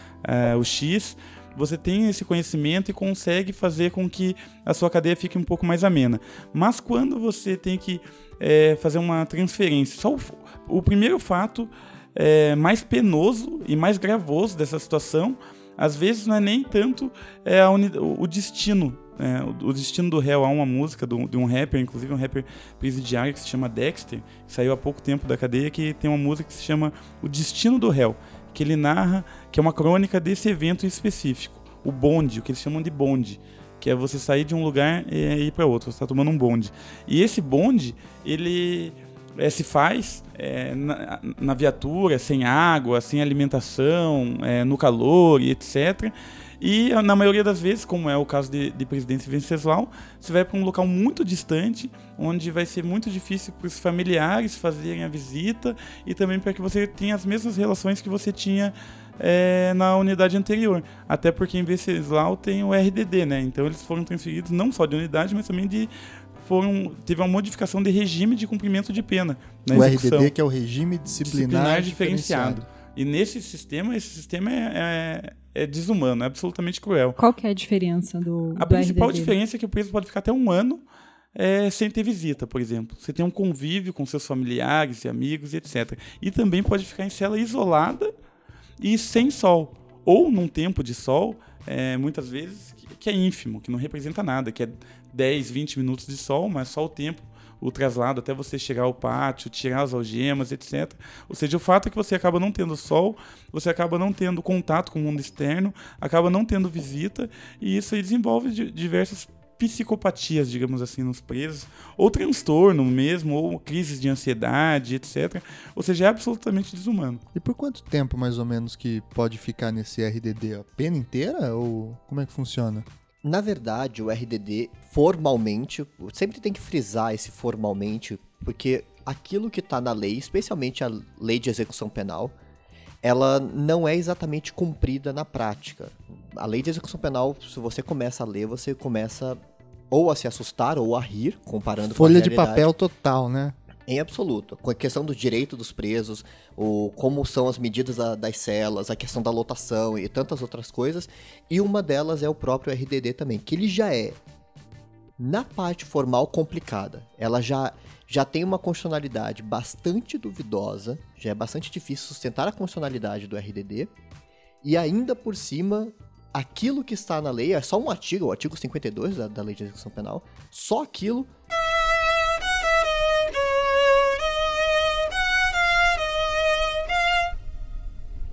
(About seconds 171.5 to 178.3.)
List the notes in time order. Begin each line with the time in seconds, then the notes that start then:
171.50 E5
172.41 F#5
172.63 E5
172.83 D#5
173.33 C#5
174.19 D#5
175.11 F#5
175.52 F5
175.97 D#5
176.88 F5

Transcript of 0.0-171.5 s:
é o X você tem esse conhecimento e consegue fazer com que a sua cadeia fique um pouco mais amena. Mas quando você tem que é, fazer uma transferência, só o, o primeiro fato é, mais penoso e mais gravoso dessa situação, às vezes não é nem tanto é, o, destino é, o, destino do réu há uma música do, de um rapper, inclusive um rapper presidiário que se chama Dexter, que saiu há pouco tempo da cadeia, que tem uma música que se chama O Destino do Réu que ele narra, que é uma crônica desse evento específico. O bonde, o que eles chamam de bonde, que é você sair de um lugar e ir para outro, você está tomando um bonde. E esse bonde, ele é, se faz é, na, na, viatura, sem água, sem alimentação, é, no calor e etc. E na maioria das vezes, como é o caso de, de Presidente Venceslau, você vai para um local muito distante, onde vai ser muito difícil para os familiares fazerem a visita e também para que você tenha as mesmas relações que você tinha é, na unidade anterior. Até porque em Venceslau tem o RDD, né? Então eles foram transferidos não só de unidade, mas também de foram, teve uma modificação de regime de cumprimento de pena. o execução. RDD, que é o regime disciplinar, disciplinar diferenciado. diferenciado. E nesse sistema, esse sistema é, é, é, desumano, é absolutamente cruel. Qual que é a diferença do A do principal RDD? diferença é que o preso pode ficar até um ano é, sem ter visita, por exemplo. Você tem um convívio com seus familiares e amigos e etc. E também pode ficar em cela isolada e sem sol. Ou num tempo de sol, é, muitas vezes, que, é ínfimo, que não representa nada, que é 10, 20 minutos de sol, mas só o tempo o traslado até você chegar ao pátio, tirar as algemas, etc. Ou seja, o fato é que você acaba não tendo sol, você acaba não tendo contato com o mundo externo, acaba não tendo visita, e isso aí desenvolve diversas psicopatias, digamos assim, nos presos, ou transtorno mesmo, ou crises de ansiedade, etc. Ou seja, é absolutamente desumano. E por quanto tempo, mais ou menos, que pode ficar nesse RDD? A pena inteira? Ou como é que funciona? Na verdade, o RDD, formalmente, sempre tem que frisar esse formalmente, porque aquilo que está na lei, especialmente a lei de execução penal, ela não é exatamente cumprida na prática. A lei de execução penal, se você começa a ler, você começa ou a se assustar ou a rir, comparando Folha com a de papel total, né? em absoluto. Com a questão do direito dos presos, o, como são as medidas da, das celas, a questão da lotação e tantas outras coisas. E uma delas é o próprio RDD também, que ele já é, na parte formal, complicada. Ela já, já tem uma constitucionalidade bastante duvidosa, já é bastante difícil sustentar a constitucionalidade do RDD. E ainda por cima, aquilo que está na lei, é só um artigo, o artigo 52 da, da Lei de Execução Penal, só aquilo